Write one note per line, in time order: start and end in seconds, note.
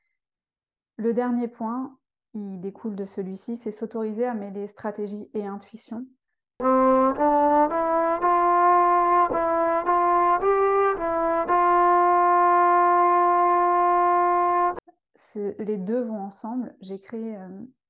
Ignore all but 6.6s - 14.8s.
6.60 7.15 C4
7.15 7.70 D4
7.70 8.21 E4
8.21 9.30 F4
9.32 9.85 E4
9.85 10.39 F4
10.41 10.95 G4
10.96 11.47 E4
11.47 14.75 F4